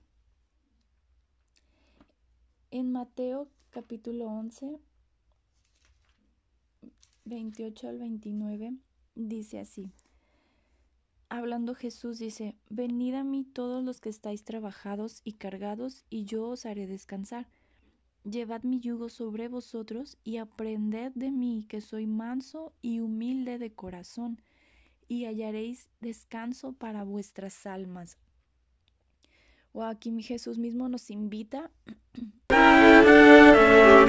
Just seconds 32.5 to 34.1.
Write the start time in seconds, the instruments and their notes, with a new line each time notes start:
32.50 cello C#4 E4, violin A#4, trumpet G5
32.79 violin A4
33.03 cello D4, trumpet F#5
33.53 cello A3 C#4, trumpet E5
33.83 violin G4